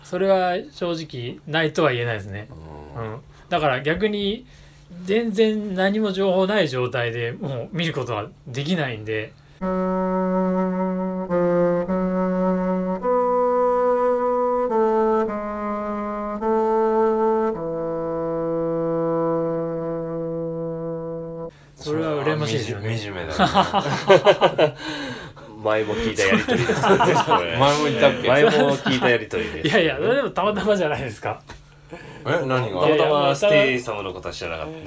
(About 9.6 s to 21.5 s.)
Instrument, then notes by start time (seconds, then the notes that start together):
bassoon
9.60 F#3
11.28 F3
11.87 F#3
13.01 B3
14.68 A3
15.27 G#3
16.39 A3
17.53 E3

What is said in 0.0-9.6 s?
それは正直ないとは言えないですね。うん。うん、だから逆に全然何も情報ない状態でもう見ることはできないんで